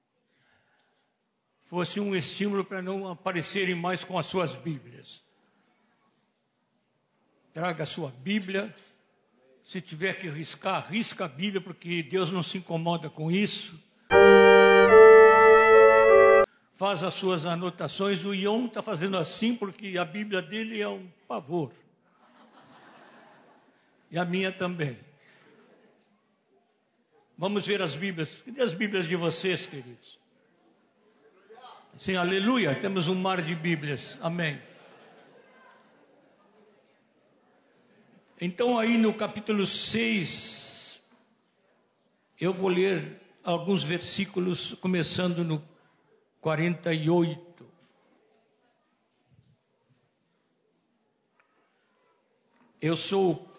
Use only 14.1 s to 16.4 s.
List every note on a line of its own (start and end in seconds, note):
14.10 14.88 G3
14.10 14.89 A#4
14.10 15.69 D5
14.10 14.88 G5
14.88 16.44 A3
14.88 16.08 A4
14.88 16.44 E5
15.71 16.44 C#5
16.08 16.44 G4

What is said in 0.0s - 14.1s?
fosse um estímulo para não aparecerem mais com as suas Bíblias. Traga a sua Bíblia. Se tiver que riscar, risca a Bíblia, porque Deus não se incomoda com isso.